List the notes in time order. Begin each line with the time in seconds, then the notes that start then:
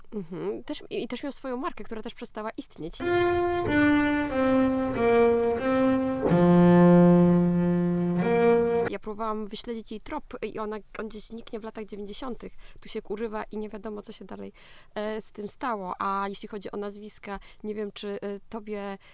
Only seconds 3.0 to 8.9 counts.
3.00 F4
3.67 D4
4.30 C4
4.95 A#3
5.58 C4
6.29 F3
8.22 A#3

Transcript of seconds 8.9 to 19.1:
Ja próbowałam wyśledzić jej trop i ona, on gdzieś zniknie w latach 90. Tu się urywa i nie wiadomo, co się dalej e, z tym stało. A jeśli chodzi o nazwiska, nie wiem, czy e, tobie